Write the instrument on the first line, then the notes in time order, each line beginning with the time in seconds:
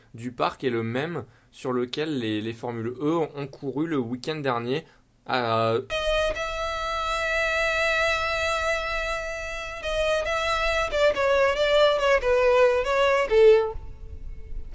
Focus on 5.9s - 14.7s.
violin
5.90 D#5
6.34 E5
9.82 D#5
10.25 E5
10.91 D5
11.15 C#5
11.56 D5
11.99 C#5
12.21 B4
12.84 C#5
13.29 A4